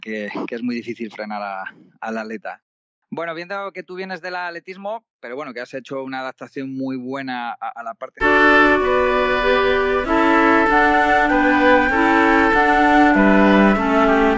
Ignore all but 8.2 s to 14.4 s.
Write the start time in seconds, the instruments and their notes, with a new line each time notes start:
8.20 cello D4, clarinet F#4, oboe A4, flute D5
8.80 cello B3, oboe B4
9.42 clarinet G4
10.04 cello C#4, clarinet E4, oboe A4, flute E5
10.67 clarinet D4, cello D4, flute F#5
11.28 cello B3, oboe B4, flute G5
11.89 cello C#4, clarinet E4, oboe A4
12.52 clarinet D4, cello D4, flute F#5
13.13 cello G3, oboe B4, flute E5
13.75 cello A3, clarinet C#4, oboe A4
14.07 oboe G4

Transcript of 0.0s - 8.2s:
que, que, es muy difícil frenar a, al atleta. Bueno, viendo que tú vienes del atletismo, pero bueno, que has hecho una adaptación muy buena a, la parte